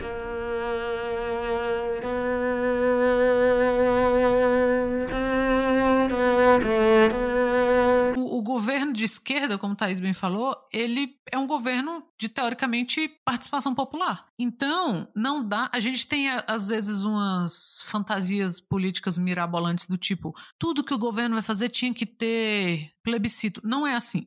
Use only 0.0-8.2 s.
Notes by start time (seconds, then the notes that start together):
0.00 A#3
2.02 B3
5.11 C4
6.10 B3
6.63 A3
7.10 B3